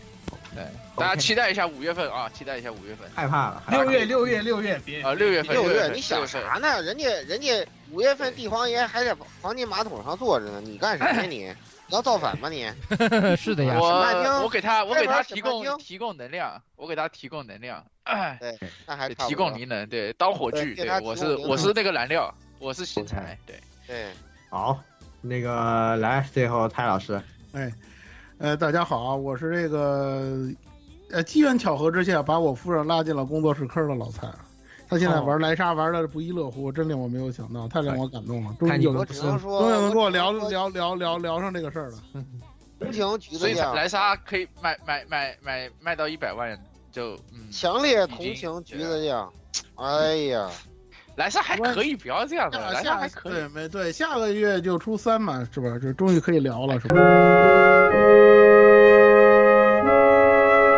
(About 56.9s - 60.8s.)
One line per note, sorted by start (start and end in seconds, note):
56.90 57.38 F3
56.90 60.78 G#4
56.90 57.89 C#5
56.90 57.89 F5
57.41 57.89 F#3
57.89 59.82 G#3
57.89 59.84 C5
57.89 59.83 D#5
59.82 60.78 C#4
59.82 60.78 C#5
59.82 60.78 E5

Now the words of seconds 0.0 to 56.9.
对，大家期待一下五月份啊！期待一下五月份。害怕了，六月六月六月别啊！六月份六月，你想啥呢？人家人家五月份帝皇爷还在黄金马桶上坐着呢，你干啥呀你？你要造反吗你？是的呀，我我给他我给他提供提供能量，我给他提供能量。对，那还提供灵能，对，当火炬，对，我是我是那个燃料，我是新材，对对。好，那个来最后蔡老师，哎。呃，大家好啊，我是这个，呃，机缘巧合之下把我夫人拉进了工作室坑的老蔡，他现在玩莱莎玩的不亦乐乎，真令我没有想到，太令我感动了。终于有人，终于能跟我聊聊聊聊聊上这个事儿了。同情橘子所以莱莎可以卖卖卖卖卖到一百万，就嗯，强烈同情橘子酱。哎呀。莱萨还可以，不要这样的。莱萨还可以，对没对？下个月就初三嘛，是吧？这终于可以聊了，是吧？